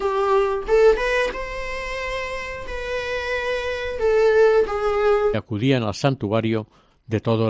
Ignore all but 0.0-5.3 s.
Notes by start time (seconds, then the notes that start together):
0.00 G4
0.67 A4
0.96 B4
1.33 C5
2.67 B4
3.98 A4
4.67 G#4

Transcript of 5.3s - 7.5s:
acudían al santuario de todo